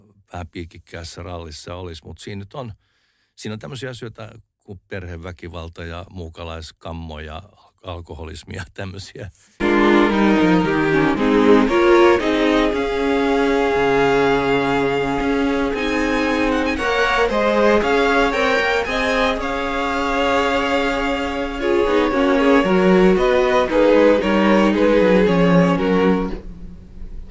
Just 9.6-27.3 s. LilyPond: <<
  \new Staff \with { instrumentName = "violin" } { \time 4/4 \tempo 4 = 115 ais'2. gis'4 | cis''4 dis''4 f''2~ | f''2.~ f''8. gis''16~ | gis''4~ gis''16 fis''16 gis''16 fis''4 dis''4 f''16~ |
f''8. g''4 gis''4 f''4~ f''16~ | f''2. cis''4~ | cis''2 dis''4 b'4 | cis''4 b'4 cis''4 ais'4 | }
  \new Staff \with { instrumentName = "violin" } { \time 4/4 f'4 dis'4 g'4 dis'4 | ais'4 gis'2.~ | gis'1~ | gis'4.~ gis'16 cis''4 c''4 cis''16~ |
cis''4.~ cis''16 dis''4 cis''4~ cis''16~ | cis''2. gis'4 | fis'8 gis'8 ais'4 b'4 dis'4 | ais'4 gis'2 fis'4 | }
  \new Staff \with { instrumentName = "viola" } { \time 4/4 d'4 dis'4. cis'8 c'4 | f'4 dis'4 cis'2~ | cis'2.~ cis'8. dis'16~ | dis'4.~ dis'16 ais'4 gis'4~ gis'16~ |
gis'8. ais'4 gis'2~ gis'16~ | gis'2. f'8 dis'8 | cis'4 fis'2 gis'4 | dis'2 cis'2 | }
  \new Staff \with { instrumentName = "cello" } { \time 4/4 gis4 g8 f8 dis4 gis4 | ais4 c'4 cis'2 | cis2~ cis8. cis'4 c'16~ | c'4.~ c'16 ais4 gis4 cis'16~ |
cis'8. c'8 ais8 c'4 cis'4~ cis'16~ | cis'2.~ cis'8 b8 | ais4 fis4 b4 ais8 gis8 | g4 gis8 fis8 f4 fis4 | }
>>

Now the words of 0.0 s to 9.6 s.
vähän piikikkäässä rallissa olisi, mutta siinä nyt on, siinä on tämmöisiä asioita kuin perheväkivalta ja muukalaiskammo ja alkoholismi ja tämmöisiä,